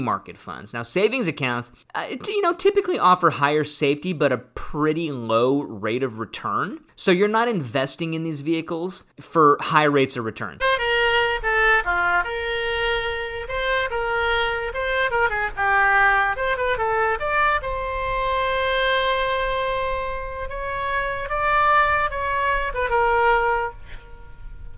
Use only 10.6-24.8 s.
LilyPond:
\new Staff \with { instrumentName = "oboe" } { \time 4/4 \tempo 4 = 146 c''8 ais'4. a'4 f'4 | ais'2. c''4 | ais'2 c''4 ais'8 gis'8 | g'2 c''8 b'8 a'4 |
d''4 c''2.~ | c''1 | cis''2 d''2 | cis''4. b'8 ais'2 | }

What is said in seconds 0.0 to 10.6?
market funds. Now, savings accounts, uh, you know, typically offer higher safety but a pretty low rate of return. So you're not investing in these vehicles for high rates of return.